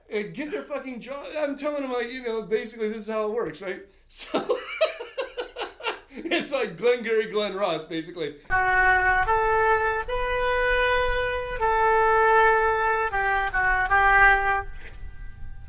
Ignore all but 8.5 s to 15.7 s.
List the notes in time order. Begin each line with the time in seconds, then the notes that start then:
8.50 F#4
9.26 A4
10.08 B4
11.59 A4
13.11 G4
13.52 F#4
13.89 G4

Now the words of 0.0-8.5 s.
And get their fucking job. I'm telling them like, you know, basically this is how it works, right? So. It's like Glengarry Glen Ross, basically.